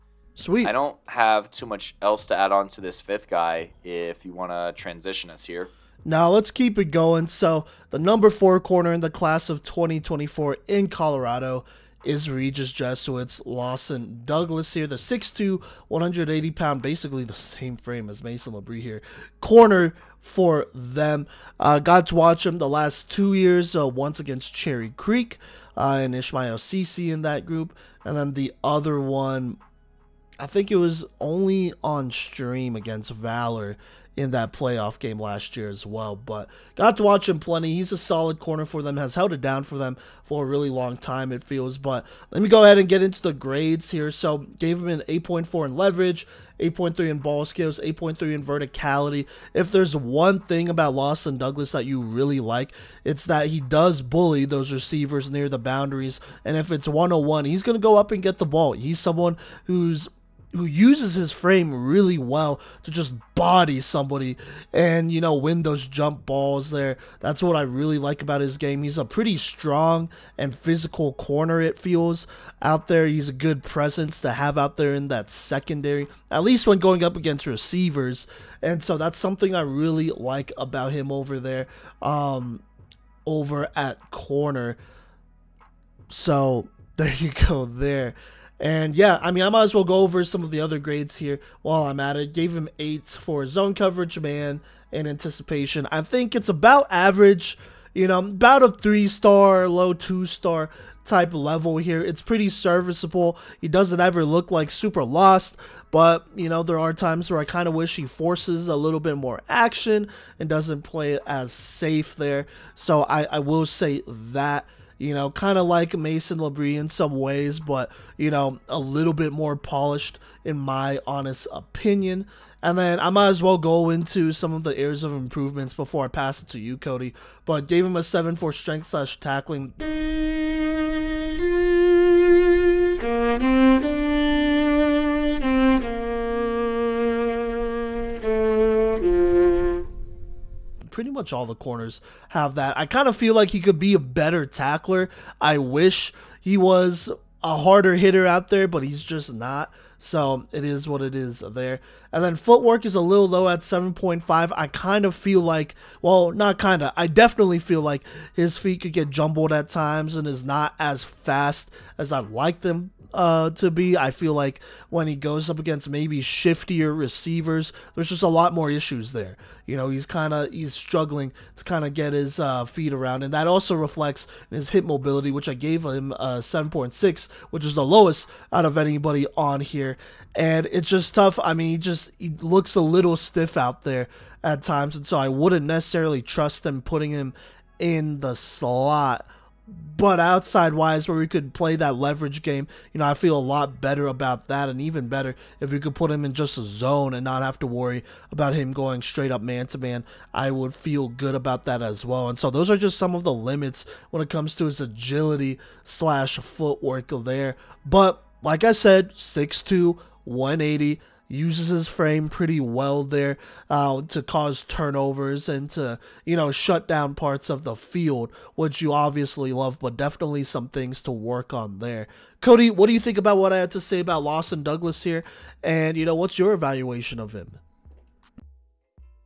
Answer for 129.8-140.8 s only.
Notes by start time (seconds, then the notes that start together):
129.80 D#4
131.38 F4
133.01 A#3
133.40 C4
133.81 D4
135.41 C4
135.81 A#3
138.23 A3
139.01 F3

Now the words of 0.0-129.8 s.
Sweet. I don't have too much else to add on to this fifth guy if you want to transition us here. Now let's keep it going. So the number four corner in the class of 2024 in Colorado is Regis Jesuits Lawson Douglas here, the 6'2", 180 pound, basically the same frame as Mason Labrie here, corner for them. Uh, got to watch him the last two years, uh, once against Cherry Creek uh, and Ishmael Cece in that group, and then the other one I think it was only on stream against Valor in that playoff game last year as well. But got to watch him plenty. He's a solid corner for them, has held it down for them for a really long time, it feels. But let me go ahead and get into the grades here. So gave him an 8.4 in leverage, 8.3 in ball skills, 8.3 in verticality. If there's one thing about Lawson Douglas that you really like, it's that he does bully those receivers near the boundaries. And if it's 101, he's going to go up and get the ball. He's someone who's who uses his frame really well to just body somebody and you know win those jump balls there. That's what I really like about his game. He's a pretty strong and physical corner it feels out there. He's a good presence to have out there in that secondary, at least when going up against receivers. And so that's something I really like about him over there um over at corner. So there you go there. And yeah, I mean, I might as well go over some of the other grades here while I'm at it. Gave him eight for zone coverage, man, and anticipation. I think it's about average, you know, about a three star, low two star type level here. It's pretty serviceable. He doesn't ever look like super lost, but you know, there are times where I kind of wish he forces a little bit more action and doesn't play it as safe there. So I, I will say that You know, kind of like Mason Labrie in some ways, but, you know, a little bit more polished in my honest opinion. And then I might as well go into some of the areas of improvements before I pass it to you, Kodey. But gave him a 7 for strength slash tackling.